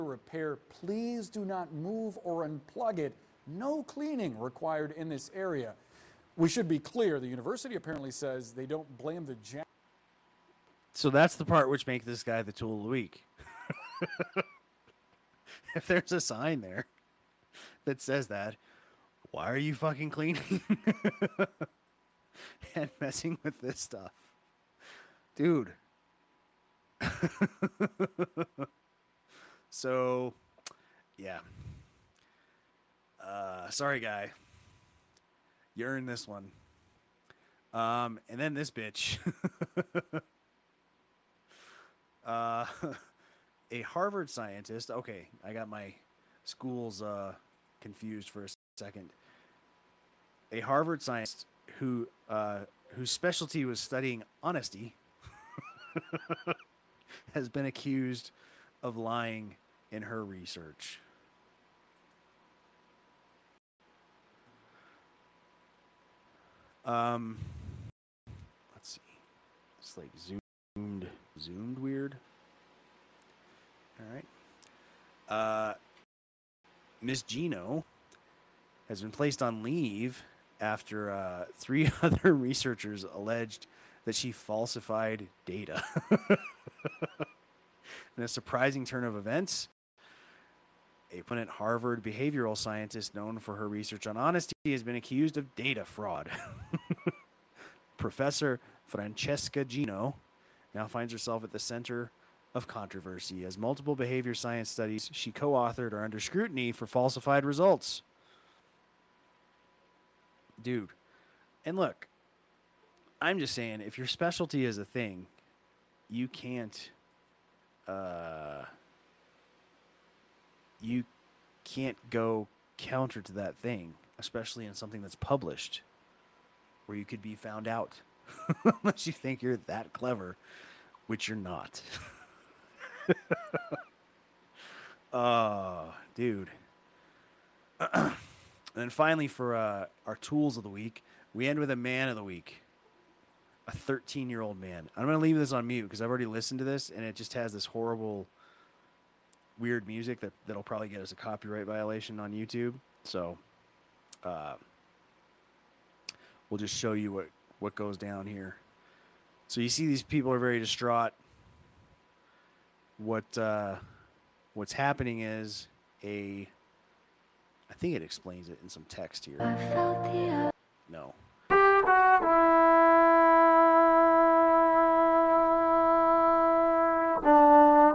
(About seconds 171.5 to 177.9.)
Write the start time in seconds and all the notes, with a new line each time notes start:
171.50 G4
171.86 F#4
172.21 E4
177.23 D4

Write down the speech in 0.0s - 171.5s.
repair. Please do not move or unplug it. No cleaning required in this area. We should be clear, the university apparently says they don't blame the janitor. So that's the part which makes this guy the tool of the week. if there's a sign there that says that, why are you fucking cleaning and messing with this stuff? Dude. so, yeah. Uh, sorry, guy. You earned this one. Um, and then this bitch. uh, a Harvard scientist. Okay, I got my schools uh, confused for a second. A Harvard scientist who uh, whose specialty was studying honesty has been accused of lying in her research. Um, let's see. It's like zoomed, zoomed weird. All right. Uh, Miss Gino has been placed on leave after uh, three other researchers alleged that she falsified data. In a surprising turn of events, a prominent Harvard behavioral scientist known for her research on honesty has been accused of data fraud. Professor Francesca Gino now finds herself at the center of controversy as multiple behavior science studies she co authored are under scrutiny for falsified results. Dude, and look, I'm just saying, if your specialty is a thing, you can't, uh, you can't go counter to that thing, especially in something that's published, where you could be found out, unless you think you're that clever, which you're not. uh, dude. and finally, for uh, our tools of the week, we end with a man of the week. A 13 year old man. I'm going to leave this on mute because I've already listened to this and it just has this horrible, weird music that, that'll probably get us a copyright violation on YouTube. So, uh, we'll just show you what, what goes down here. So you see these people are very distraught. What uh, what's happening is a I think it explains it in some text here. No.